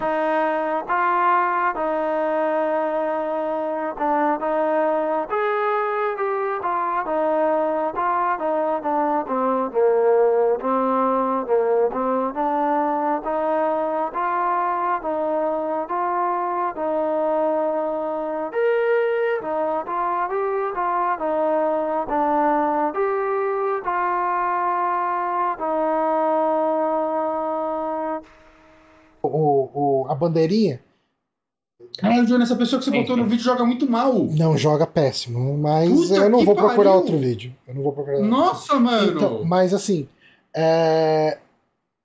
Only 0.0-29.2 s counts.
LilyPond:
\new Staff \with { instrumentName = "trombone" } { \time 4/4 \tempo 4 = 68 dis'4 f'4 dis'2~ | dis'8 d'8 dis'4 gis'4 g'8 f'8 | dis'4 f'8 dis'8 d'8 c'8 ais4 | c'4 ais8 c'8 d'4 dis'4 |
f'4 dis'4 f'4 dis'4~ | dis'4 ais'4 dis'8 f'8 g'8 f'8 | dis'4 d'4 g'4 f'4~ | f'4 dis'2. | }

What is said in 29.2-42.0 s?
o, a bandeirinha. Caralho, Johnny, essa pessoa que você botou no vídeo joga muito mal. Não, joga péssimo, mas Puta eu não vou procurar pariu. outro vídeo. Eu não vou procurar Nossa, mano! Então, mas assim, é...